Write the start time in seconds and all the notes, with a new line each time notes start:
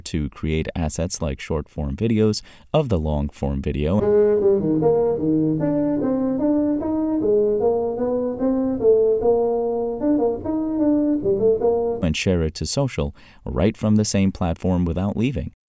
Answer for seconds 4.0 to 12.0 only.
4.00 G#3
4.40 G3
4.60 D#3
4.81 A#3
5.18 D#3
5.60 D4
6.01 C4
6.38 D4
6.80 D#4
7.21 G#3
7.59 A#3
7.97 B3
8.39 C4
8.80 A3
9.21 A#3
10.00 D4
10.18 A#3
10.44 D#4
10.78 D4
11.23 G3
11.39 A3
11.60 A#3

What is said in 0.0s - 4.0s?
to create assets like short form videos of the long form video